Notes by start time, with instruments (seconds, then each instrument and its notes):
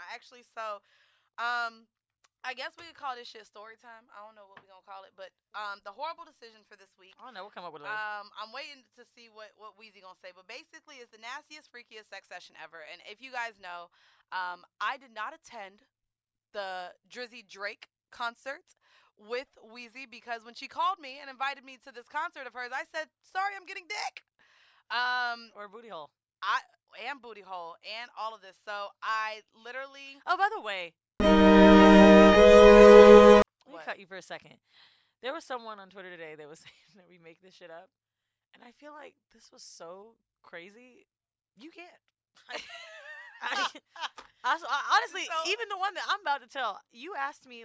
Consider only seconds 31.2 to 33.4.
31.20 cello G3, viola D#4, violin A#4 D#5
32.32 cello G#3, viola G#4, violin B4